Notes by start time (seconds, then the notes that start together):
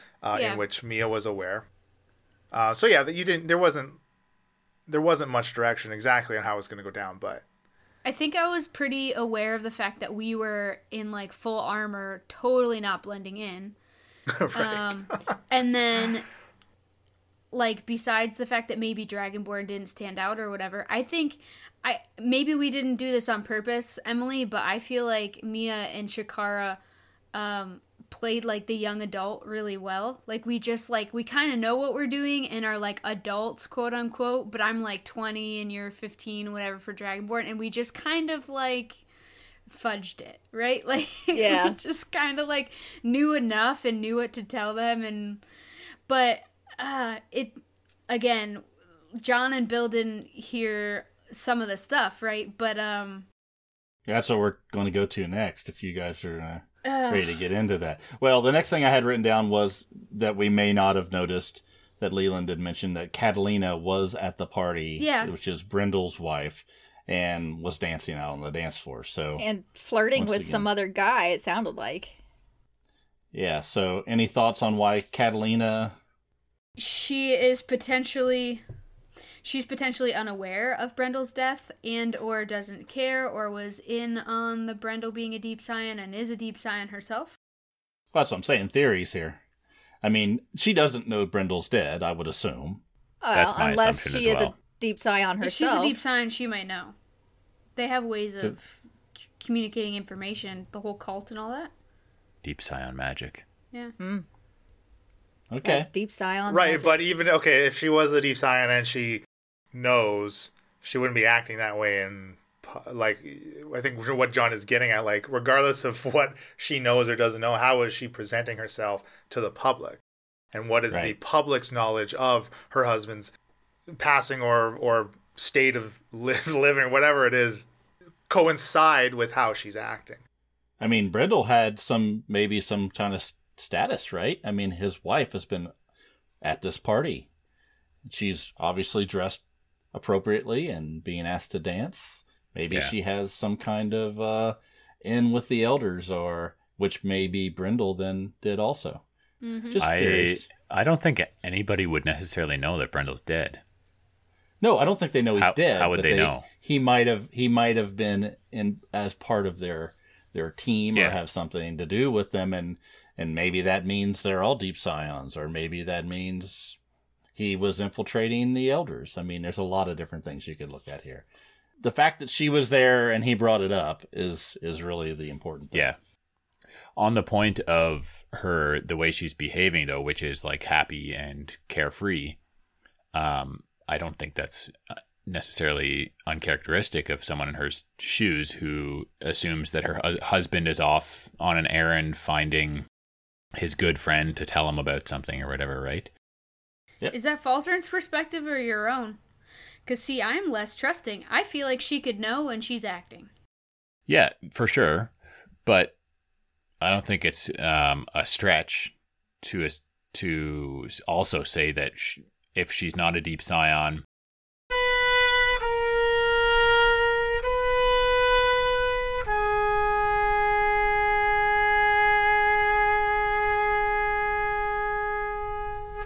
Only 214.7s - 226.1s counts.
214.70 B4
215.60 A#4
217.42 B4
219.26 G#4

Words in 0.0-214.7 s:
uh, Yeah. in which Mia was aware. Uh, so yeah, that you didn't. There wasn't. There wasn't much direction exactly on how it was going to go down, but I think I was pretty aware of the fact that we were in like full armor, totally not blending in. right. Um, and then, like, besides the fact that maybe Dragonborn didn't stand out or whatever, I think I maybe we didn't do this on purpose, Emily, but I feel like Mia and Shakara um, played like the young adult really well. Like we just like we kind of know what we're doing and are like adults, quote unquote. But I'm like 20 and you're 15, whatever for Dragonborn, and we just kind of like fudged it, right? Like Yeah. we just kind of like knew enough and knew what to tell them and but uh it again John and Bill didn't hear some of the stuff, right? But um yeah, That's what we're going to go to next. If you guys are uh, uh, ready to get into that. Well, the next thing I had written down was that we may not have noticed that Leland did mention that Catalina was at the party, Yeah. which is Brendel's wife, and was dancing out on the dance floor. So And flirting with again. some other guy, it sounded like. yeah. So any thoughts on why Catalina? she is potentially she's potentially unaware of Brendel's death and or doesn't care or was in on the Brendel being a deep scion and is a deep scion herself. Well, that's what I'm saying. Theories here. I mean, she doesn't know Brendel's dead. I would assume. Well, That's my unless assumption she as is well. a deep scion herself. If she's a deep scion, she might know. They have ways of c- communicating information, the whole cult and all that. Deep scion magic. Yeah. Hmm. Okay. Deep scion. right, magic. but even okay, if she was a deep scion and she knows, she wouldn't be acting that way. And like, I think what John is getting at, like, regardless of what she knows or doesn't know, how is she presenting herself to the public? And what is the public's knowledge of her husband's passing or or state of li- living, whatever it is, coincide with how she's acting? I mean, Brendel had some maybe some kind of status, right? I mean, his wife has been at this party. She's obviously dressed appropriately and being asked to dance. Maybe Yeah. she has some kind of uh, in with the elders, or which maybe Brendel then did also. Mm-hmm. Just I theories. I don't think anybody would necessarily know that Brendel's dead. No, I don't think they know he's How- dead. how would but they know? He might have. He might have been in as part of their their team or have something to do with them, and and maybe that means they're all deep scions, or maybe that means he was infiltrating the elders. I mean, there's a lot of different things you could look at here. The fact that she was there and he brought it up is is really the important thing. Yeah. On the point of her, the way she's behaving, though, which is like happy and carefree, um, I don't think that's uh, necessarily uncharacteristic of someone in her shoes who assumes that her husband is off on an errand finding his good friend to tell him about something or whatever, right? Is that Falzern's perspective or your own? Because, see, I'm less trusting. I feel like she could know when she's acting. Yeah, for sure. But I don't think it's um, a stretch to to also say that sh- if she's not a deep scion,